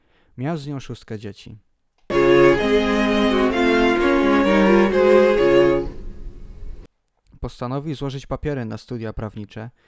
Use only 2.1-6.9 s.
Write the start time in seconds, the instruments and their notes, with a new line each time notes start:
2.10 cello C#3, viola F4, violin G#4 C#5
2.57 cello G#3, viola C4, violin D#5
3.30 violin F#4
3.49 cello A3, violin F4 F5
3.97 cello A#3, viola C#4, violin C#5
4.21 cello G#3
4.44 cello G3, viola D#4, violin A#4
4.67 viola F4
4.87 cello G#3, viola F#4, violin G#4 C5
5.37 cello C#3, viola F4, violin C#5